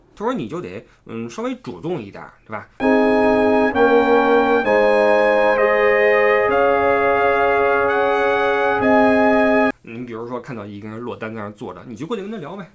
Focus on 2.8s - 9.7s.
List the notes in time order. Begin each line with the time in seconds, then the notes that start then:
2.80 C4 D#4 G#4 G#5
3.71 A#3 C#4 A#4 G5
4.63 G#3 D#4 C5 G#5
5.57 G#4 D#5
6.48 C#4 C#5 F5
7.88 F#5
8.79 C4 D#5 G#5